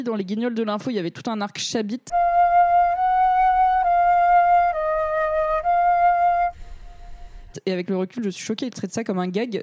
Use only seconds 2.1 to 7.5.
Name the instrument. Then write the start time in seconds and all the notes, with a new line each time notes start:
flute
2.10 F5
2.95 F#5
3.83 F5
4.73 D#5
5.63 F5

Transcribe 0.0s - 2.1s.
Dans les guignols de l'info, il y avait tout un arc chabit.